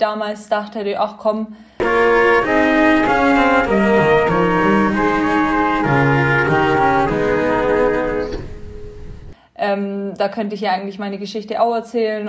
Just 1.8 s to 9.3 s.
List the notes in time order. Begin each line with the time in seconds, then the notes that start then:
1.80 A#3 F4 A#4 C#5
2.42 C4 D#4 G#4 D#5
3.06 C#4 F5
3.36 C4
3.64 G3 A#3 A#4 D#5
4.00 D#3
4.28 F3 D#4 C#5
4.62 G3
4.93 G#3 G#4 C5
5.22 C#5
5.52 C5
5.83 C#3 F4 A#4
6.48 D#3 D#4 G4
6.77 C#4
7.05 G#3 B3 D#4 G#4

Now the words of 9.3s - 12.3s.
ähm, da könnte ich ja eigentlich meine Geschichte auch erzählen.